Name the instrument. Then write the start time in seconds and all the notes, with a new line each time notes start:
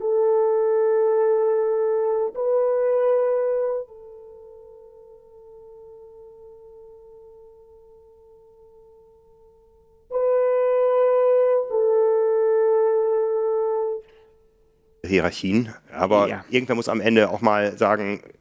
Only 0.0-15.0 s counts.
horn
0.00 A4
2.34 B4
3.87 A4
10.10 B4
11.70 A4